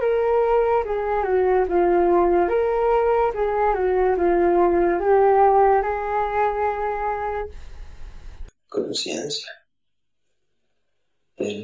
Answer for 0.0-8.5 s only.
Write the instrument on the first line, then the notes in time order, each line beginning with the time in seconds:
flute
0.00 A#4
0.84 G#4
1.23 F#4
1.68 F4
2.48 A#4
3.34 G#4
3.74 F#4
4.16 F4
4.99 G4
5.82 G#4